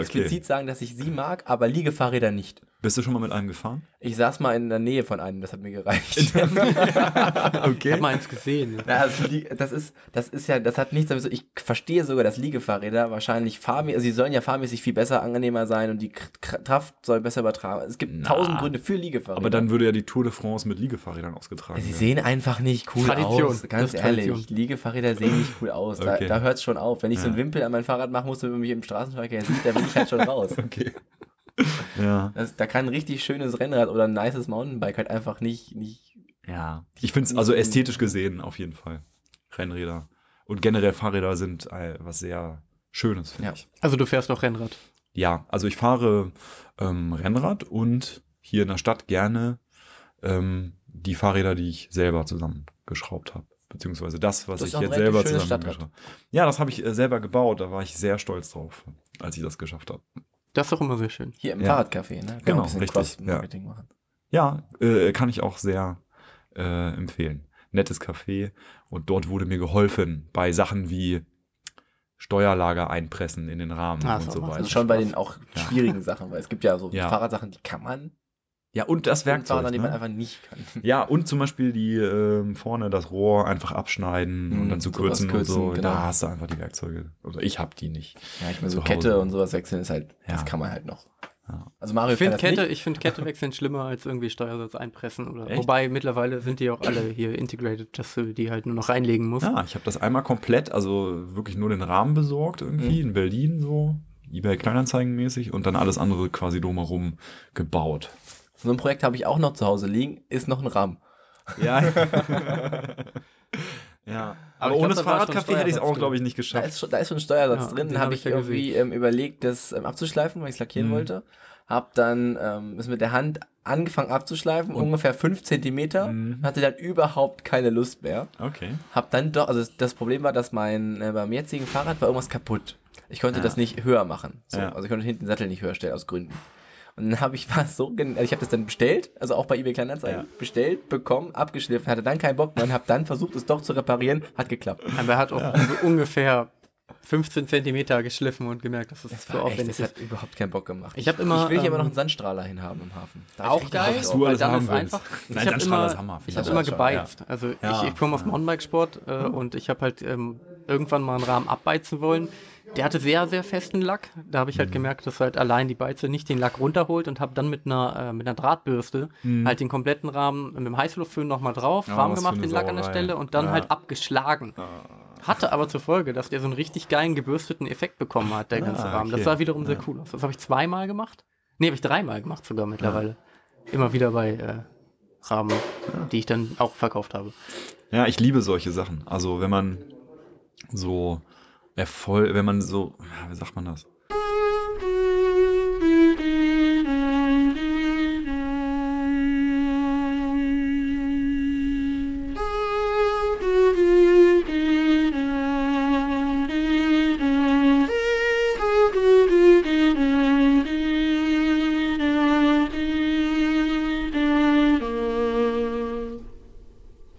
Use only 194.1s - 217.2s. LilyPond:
\new Staff \with { instrumentName = "viola" } { \time 4/4 \tempo 4 = 87 gis'4 fis'4. e'8 dis'4 | cis'4 dis'4 cis'2~ | cis'1 | gis'4. fis'8 f'4 dis'4 |
cis'2 dis'4 cis'4 | ais'4 gis'8 fis'8 f'8 dis'8 cis'4 | dis'2 d'4 dis'4~ | dis'4 d'4 ais2 | }